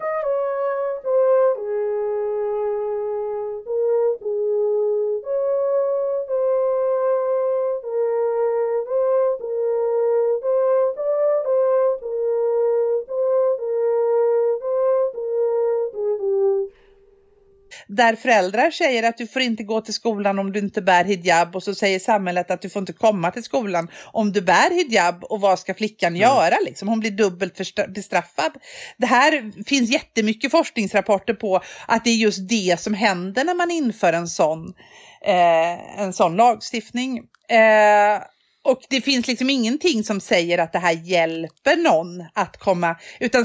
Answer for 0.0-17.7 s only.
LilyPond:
\new Staff \with { instrumentName = "horn" } { \time 4/4 \tempo 4 = 115 dis''8 cis''4. c''4 gis'4~ | gis'2. ais'4 | gis'2 cis''2 | c''2. ais'4~ |
ais'4 c''4 ais'2 | c''4 d''4 c''4 ais'4~ | ais'4 c''4 ais'2 | c''4 ais'4. gis'8 g'4 | }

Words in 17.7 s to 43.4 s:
där föräldrar säger att du får inte gå till skolan om du inte bär hijab och så säger samhället att du får inte komma till skolan om du bär hijab och vad ska flickan göra liksom? Hon blir dubbelt bestraffad. Det här finns jättemycket forskningsrapporter på att det är just det som händer när man inför en sån, eh, en sån lagstiftning. Eh, och det finns liksom ingenting som säger att det här hjälper någon att komma, utan